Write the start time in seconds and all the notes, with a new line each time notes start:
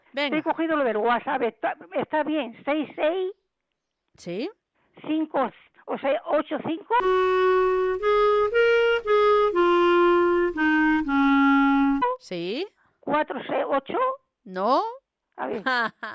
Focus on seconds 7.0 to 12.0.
7.00 F#4
7.99 G#4
8.51 A#4
9.04 G#4
9.52 F4
10.53 D#4
11.04 C#4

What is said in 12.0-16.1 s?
¿Sí? 468 ¿No? A ver,